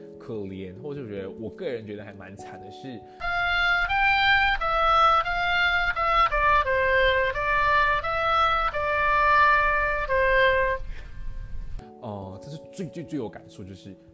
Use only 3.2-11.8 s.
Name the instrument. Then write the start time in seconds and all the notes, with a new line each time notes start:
oboe
3.20 F5
3.88 G5
4.60 E5
5.24 F5
5.95 E5
6.30 D5
6.65 C5
7.33 D5
8.02 E5
8.72 D5
10.08 C5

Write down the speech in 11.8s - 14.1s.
呃，这是最最最有感触，就是